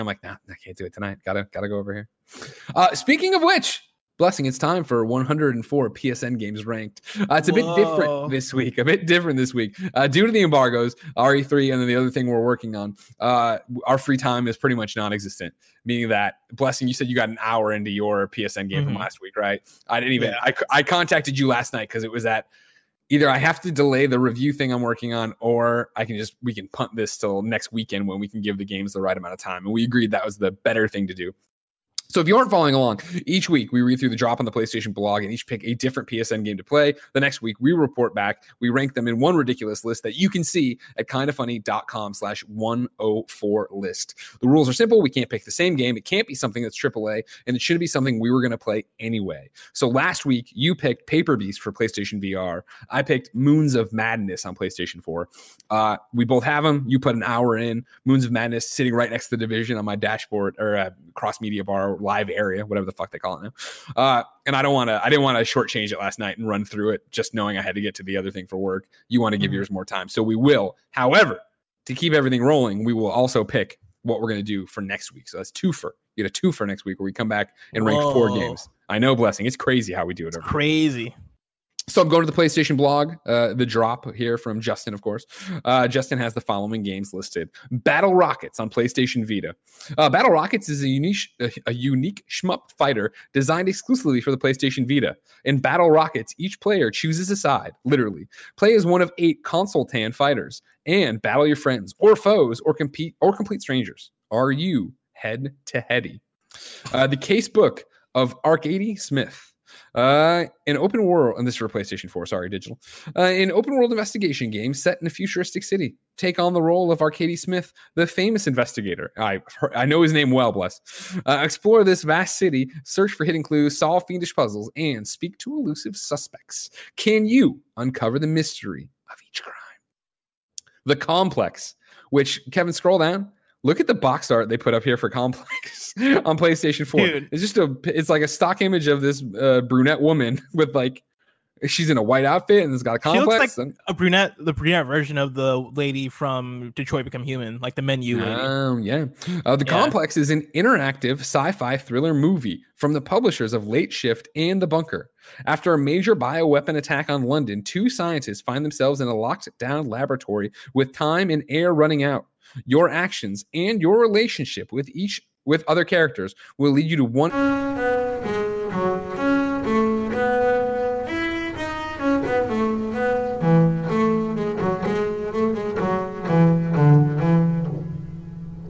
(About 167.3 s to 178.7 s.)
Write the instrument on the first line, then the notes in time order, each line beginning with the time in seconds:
double bass
167.30 C#4
167.76 B3
168.24 G#3
168.71 F#3
169.16 C#4
169.65 A3
170.12 B3
171.07 E4
171.56 D#4
171.99 C#4
172.26 B3
172.49 A3
172.94 B3
173.41 E3
173.90 A3
174.36 G#3
174.60 F#3
174.85 G#3
175.33 A3
175.54 G#3
175.79 F#3
176.28 E3
176.75 D3
177.19 E3